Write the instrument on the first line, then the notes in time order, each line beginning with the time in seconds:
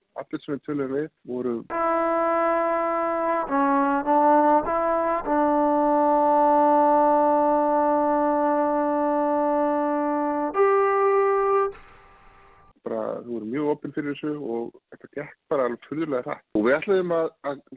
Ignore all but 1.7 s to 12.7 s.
trombone
1.70 E4
3.48 C#4
4.04 D4
4.65 E4
5.25 D4
10.53 G4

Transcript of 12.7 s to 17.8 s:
bara, voru mjög opinn fyrir þessu og þetta gekk bara alveg fyrðulega rætt. Og við ætlum að, að